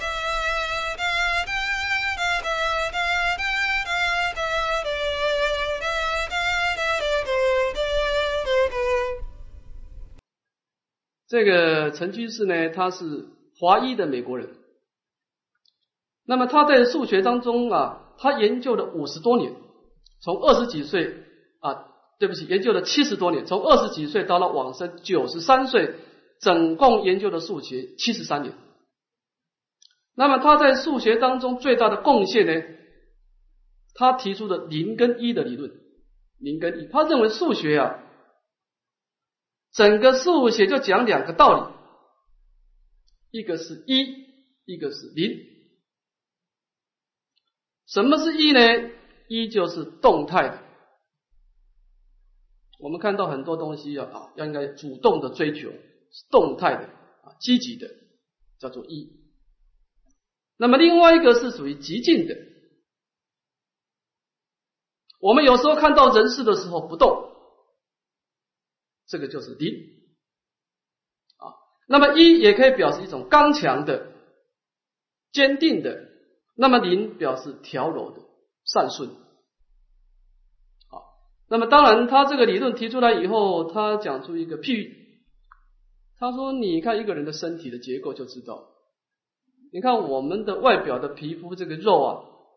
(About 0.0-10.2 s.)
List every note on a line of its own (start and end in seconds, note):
0.00 0.97 E5
0.97 1.46 F5
1.46 2.17 G5
2.17 2.41 F5
2.43 2.92 E5
2.92 3.37 F5
3.37 3.85 G5
3.85 4.33 F5
4.35 4.84 E5
4.84 5.80 D5
5.80 6.29 E5
6.30 6.76 F5
6.76 7.00 E5
7.00 7.24 D5
7.25 7.74 C5
7.75 8.45 D5
8.45 8.69 C5
8.71 9.19 B4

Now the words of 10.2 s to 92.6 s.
这个陈居士呢，他是华裔的美国人。那么他在数学当中啊，他研究了五十多年，从二十几岁。对不起，研究了七十多年，从二十几岁到了往生九十三岁，总共研究的数学七十三年。那么他在数学当中最大的贡献呢？他提出的零跟一的理论，零跟一，他认为数学啊，整个数学就讲两个道理，一个是一，一个是零。什么是一呢？一就是动态的。我们看到很多东西啊啊，要应该主动的追求，动态的啊，积极的，叫做一。那么另外一个是属于极静的，我们有时候看到人事的时候不动，这个就是零啊。那么一也可以表示一种刚强的、坚定的，那么零表示调柔的、善顺。那么当然，他这个理论提出来以后，他讲出一个譬喻，他说：“你看一个人的身体的结构就知道，你看我们的外表的皮肤这个肉啊